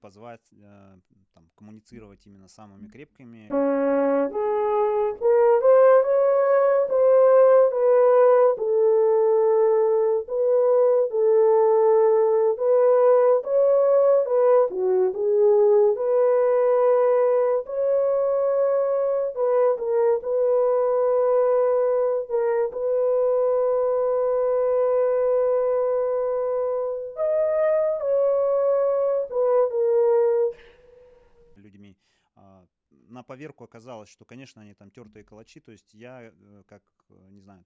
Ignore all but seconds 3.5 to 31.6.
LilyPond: \new Staff \with { instrumentName = "horn" } { \time 4/4 \tempo 4 = 71 cis'4 gis'4 ais'8 c''8 cis''4 | c''4 b'4 a'2 | b'4 a'4.~ a'16 b'4 cis''16~ | cis''8. b'8 fis'8 gis'4 b'4~ b'16~ |
b'8. cis''2 b'8 ais'8 b'16~ | b'2~ b'16 ais'8 b'4~ b'16~ | b'1 | dis''4 cis''4. b'8 ais'4 | }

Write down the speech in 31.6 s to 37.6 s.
людьми. На поверку оказалось, что, конечно, они там тертые калачи, то есть я, э, как, не знаю,